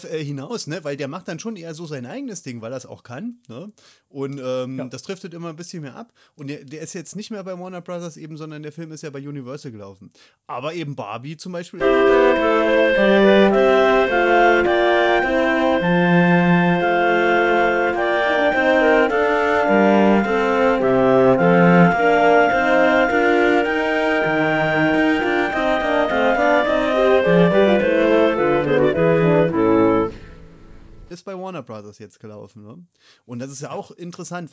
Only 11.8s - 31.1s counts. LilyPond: <<
  \new Staff \with { instrumentName = "clarinet" } { \time 4/4 \tempo 4 = 105 c''2 d''4 e''4 | f''4 g''2 a''4~ | a''8. f''2 g''4~ g''16~ | g''8. f''2. e''16~ |
e''8. f''2.~ f''16~ | f''8. g''2.~ g''16~ | g''4 f''4 dis''4 d''4 | c''4 b'8 c''16 d''16 b'4 a'4 | }
  \new Staff \with { instrumentName = "clarinet" } { \time 4/4 g'4 a'8 c''4 b'8 c''4~ | c''4 d''4 c''2~ | c''2~ c''8. d''4 c''16~ | c''16 ais'8 a'4 ais'4 a'4 g'16~ |
g'8. a'4 ais'4 c''4 ais'16~ | ais'1 | dis''4. d''4 c''4 b'8~ | b'8 a'4 gis'16 fis'16 gis'4 e'4 | }
  \new Staff \with { instrumentName = "horn" } { \time 4/4 e'2 g'2 | f'2 e'4 f'4~ | f'2.~ f'16 dis'16 d'16 dis'16~ | dis'8. d'2 c'4~ c'16~ |
c'4.~ c'16 d'4 dis'4 f'16~ | f'8. dis'2~ dis'8. f'8 | dis'8 d'8 c'8 d'8 dis'8 g'8 gis'8 g'16 f'16 | e'4 f'8 b8 e'8 d'8 cis'4 | }
  \new Staff \with { instrumentName = "cello" } { \time 4/4 c'8 b8 a4 g4 c'4 | a4 ais4 c'4 f4~ | f8. a2 ais4 c'16~ | c'8. d'4 g4 c'4 c16~ |
c8. f4 ais4 c'4 d'16~ | d'8. dis'4 dis4~ dis16 dis'8 d'8 | c'8 ais8 a8 b8 c'4 f8 g8 | a4 d4 e4 a,4 | }
>>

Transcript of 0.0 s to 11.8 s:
äh, hinaus, ne? weil der macht dann schon eher so sein eigenes Ding, weil er es auch kann. Ne? Und ähm, ja. das driftet immer ein bisschen mehr ab. Und der, der ist jetzt nicht mehr bei Warner Brothers eben, sondern der Film ist ja bei Universal gelaufen. Aber eben Barbie zum Beispiel